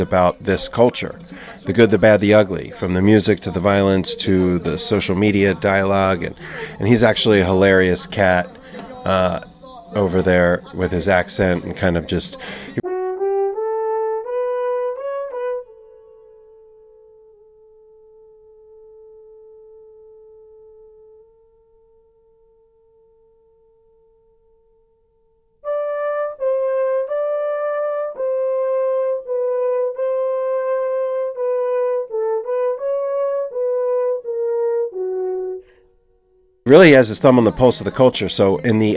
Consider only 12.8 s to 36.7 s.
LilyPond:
\new Staff \with { instrumentName = "horn" } { \time 4/4 \tempo 4 = 84 fis'8 g'8 a'4 b'4 cis''8 b'8 | a'1~ | a'1~ | a'1~ |
a'2 d''4 c''4 | d''4. c''4. b'4 | c''2 b'4 a'8 b'8 | cis''4 b'4 ais'4 fis'4 | }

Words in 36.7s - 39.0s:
really has his thumb on the pulse of the culture. So, in the